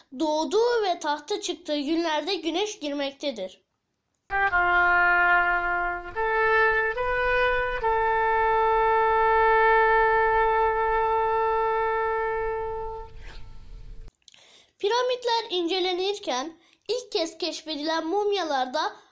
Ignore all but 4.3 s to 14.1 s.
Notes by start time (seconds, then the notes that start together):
4.30 G4
4.50 F4
6.15 A4
6.96 B4
7.81 A4